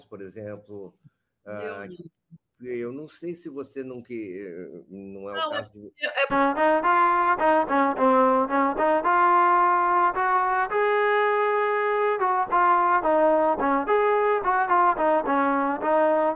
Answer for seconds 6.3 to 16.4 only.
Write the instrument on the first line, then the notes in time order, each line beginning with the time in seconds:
trombone
6.30 C#4
6.56 D#4
6.83 F4
7.39 D#4
7.69 C#4
7.97 C4
8.48 C#4
8.78 D#4
9.04 F4
10.15 F#4
10.70 G#4
12.19 F#4
12.51 F4
13.03 D#4
13.59 C#4
13.87 G#4
14.44 F#4
14.68 F4
14.97 D#4
15.25 C#4
15.81 D#4